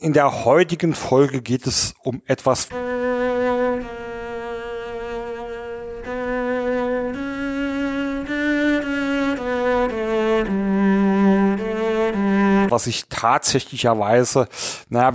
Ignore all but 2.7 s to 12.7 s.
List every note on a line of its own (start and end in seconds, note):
2.71 3.81 B3
3.81 6.03 A#3
6.05 7.14 B3
7.14 8.25 C#4
8.26 8.82 D4
8.82 9.37 C#4
9.37 9.89 B3
9.89 10.45 A3
10.47 11.58 G3
11.58 12.13 A3
12.13 12.68 G3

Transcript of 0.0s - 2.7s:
in der heutigen Folge geht es um etwas,